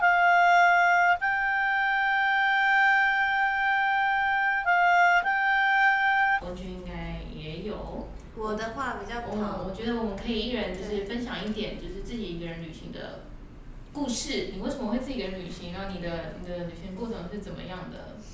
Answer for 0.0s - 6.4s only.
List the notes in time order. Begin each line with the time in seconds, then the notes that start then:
0.00 F5
1.20 G5
4.64 F5
5.23 G5